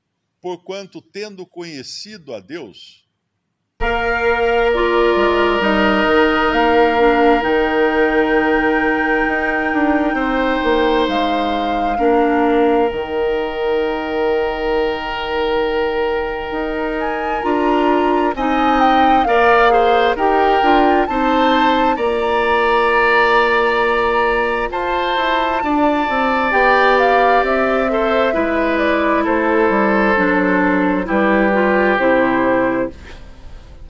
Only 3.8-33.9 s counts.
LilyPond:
<<
  \new Staff \with { instrumentName = "flute" } { \time 4/4 \tempo 4 = 66 f''4 d''4 dis''4 f''4 | g''1 | f''2 g''2~ | g''2~ g''8 gis''8 ais''4 |
gis''8 g''8 f''4 g''4 a''4 | ais''2. a''4~ | a''4 g''8 f''8 e''4. d''8 | c''2 b'4 c''4 | }
  \new Staff \with { instrumentName = "oboe" } { \time 4/4 ais'1~ | ais'2. c''4~ | c''4 ais'2.~ | ais'1 |
dis''4 d''8 c''8 ais'4 c''4 | d''2. c''4 | d''2~ d''8 c''8 b'4 | a'2 g'2 | }
  \new Staff \with { instrumentName = "clarinet" } { \time 4/4 ais'4 f'4 dis'4. d'8 | dis'1~ | dis'4 d'4 dis'2~ | dis'2. f'4 |
dis'4 ais'8 gis'8 g'8 f'8 dis'4 | f'1~ | f'4 g'4. a'8 e'4~ | e'4 d'4 e'8 f'8 e'4 | }
  \new Staff \with { instrumentName = "bassoon" } { \time 4/4 ais4. gis8 g8 dis8 ais4 | dis2 dis'8 d'8 c'8 ais8 | gis4 ais4 dis2~ | dis2 dis'4 d'4 |
c'4 ais4 dis'8 d'8 c'4 | ais2. f'8 e'8 | d'8 c'8 b4 c'4 gis4 | a8 g8 fis4 g4 c4 | }
>>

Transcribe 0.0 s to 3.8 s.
porquanto tendo conhecido a Deus,